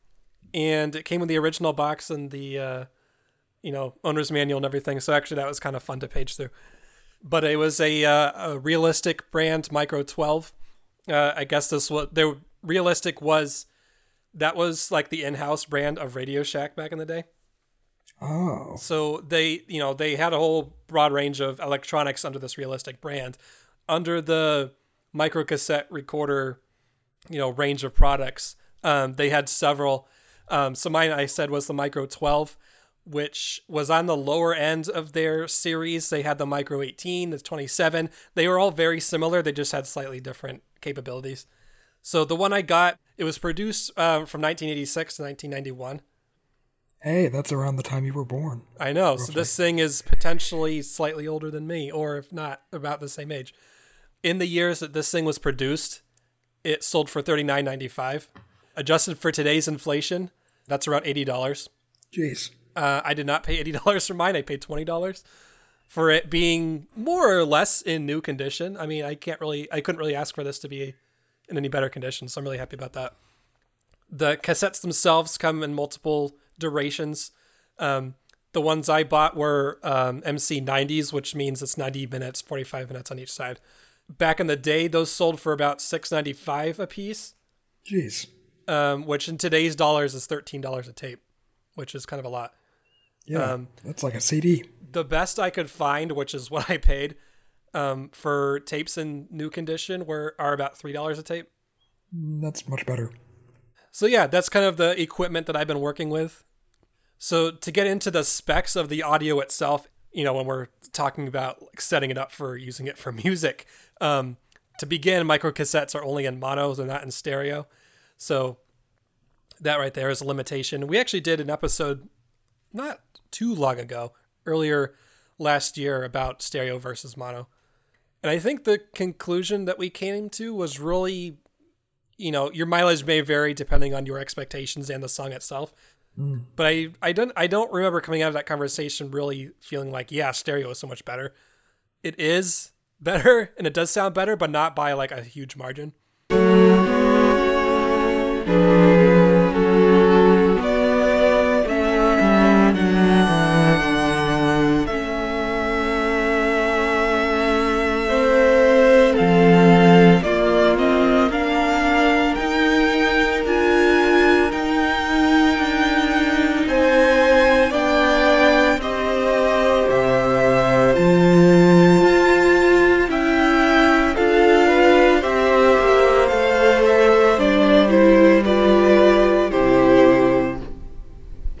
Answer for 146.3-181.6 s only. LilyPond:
<<
  \new Staff \with { instrumentName = "violin" } { \time 4/4 \tempo 4 = 56 cis''2 b'4 a'4 | d''4 e''4 fis''2 | e''1 | f''4 d''8 dis''8 f''4 g''4 |
gis''4 g''2 gis''4 | g''4 dis''4 e''4 a''4~ | a''4 g''4 f''4 e''4 | f''8 e''8 d''8 c''8 d''4 c''4 | }
  \new Staff \with { instrumentName = "violin" } { \time 4/4 fis'2 gis'4 fis'4~ | fis'4 a'2.~ | a'2. c''4 | a'4 f'4 ais'2~ |
ais'2. c''4 | d''4 c''2.~ | c''4 e''4 a'8 b'8 c''4~ | c''2 b'4 g'4 | }
  \new Staff \with { instrumentName = "viola" } { \time 4/4 a8 b8 cis'4 d'8 cis'4. | b4 cis'4 d'2 | cis'2. c'4~ | c'4 ais8 c'8 d'4 dis'4 |
f'4 dis'2. | d'4 g'2 f'4~ | f'4 e'4 f'4 g'4 | a'4 d'8 e'8 f'4 e'4 | }
  \new Staff \with { instrumentName = "cello" } { \time 4/4 fis8 gis8 a4 f4 fis4 | b4 a8 g8 fis8 e8 d4 | a1 | f4 ais2 dis'4 |
d'4 dis'4 d'4 c'4 | b4 c'4 c4 f4 | f'4 cis'4 d'4 c'8 ais8 | a4 g2 c4 | }
>>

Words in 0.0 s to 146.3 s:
and it came with the original box and the, uh, you know, owner's manual and everything. So actually, that was kind of fun to page through. But it was a, uh, a realistic brand Micro 12. Uh, I guess this was there. Realistic was that was like the in-house brand of Radio Shack back in the day. Oh. So they, you know, they had a whole broad range of electronics under this realistic brand. Under the microcassette recorder, you know, range of products, um, they had several. Um, so mine, I said, was the Micro 12, which was on the lower end of their series. They had the Micro 18, the 27. They were all very similar. They just had slightly different capabilities. So the one I got, it was produced uh, from 1986 to 1991. Hey, that's around the time you were born. I know. So this thing is potentially slightly older than me, or if not, about the same age. In the years that this thing was produced, it sold for thirty nine ninety five. Adjusted for today's inflation, that's around eighty dollars. Jeez. Uh, I did not pay eighty dollars for mine. I paid twenty dollars for it being more or less in new condition. I mean, I can't really, I couldn't really ask for this to be in any better condition, so I'm really happy about that. The cassettes themselves come in multiple durations. Um, the ones I bought were um, MC 90s, which means it's 90 minutes, 45 minutes on each side. Back in the day, those sold for about 6.95 a piece, Jeez. Um, which in today's dollars is $13 a tape, which is kind of a lot. Yeah. Um, that's like a CD. the best I could find, which is what I paid um, for tapes in new condition, were are about three dollars a tape. That's much better. So yeah, that's kind of the equipment that I've been working with. So to get into the specs of the audio itself, you know, when we're talking about like, setting it up for using it for music, um, to begin, microcassettes are only in mono; they're not in stereo. So that right there is a limitation. We actually did an episode not too long ago, earlier last year, about stereo versus mono. And I think the conclusion that we came to was really, you know, your mileage may vary depending on your expectations and the song itself. Mm. But I, I don't I don't remember coming out of that conversation really feeling like, yeah, stereo is so much better. It is better and it does sound better, but not by like a huge margin.